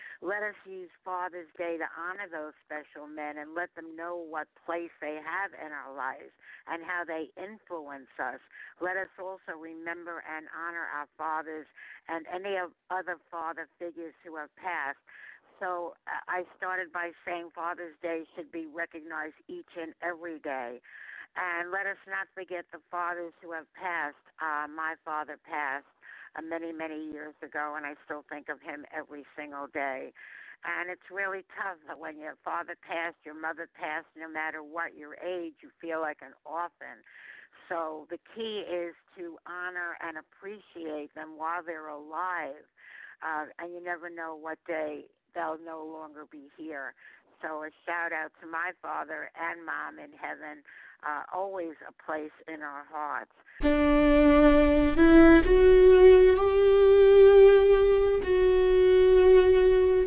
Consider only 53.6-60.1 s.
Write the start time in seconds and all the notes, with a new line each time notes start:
53.63 D4
54.96 E4
55.44 F#4
56.36 G4
58.23 F#4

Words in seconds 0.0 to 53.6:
Let us use Father's Day to honor those special men and let them know what place they have in our lives and how they influence us. Let us also remember and honor our fathers and any other father figures who have passed so uh, I started by saying Father's Day should be recognized each and every day. And let us not forget the fathers who have passed. Uh, my father passed uh, many, many years ago, and I still think of him every single day. And it's really tough that when your father passed, your mother passed, no matter what your age, you feel like an orphan. So the key is to honor and appreciate them while they're alive. Uh, and you never know what day they'll no longer be here. So a shout out to my father and mom in heaven, uh, always a place in our hearts.